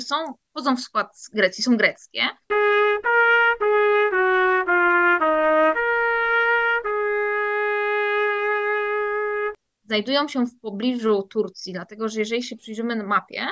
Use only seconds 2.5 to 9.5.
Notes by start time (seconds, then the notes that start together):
2.50 G#4
3.04 A#4
3.60 G#4
4.11 F#4
4.66 F4
5.20 D#4
5.74 A#4
6.84 G#4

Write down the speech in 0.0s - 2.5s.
są, wchodzą w skład Grecji, są greckie,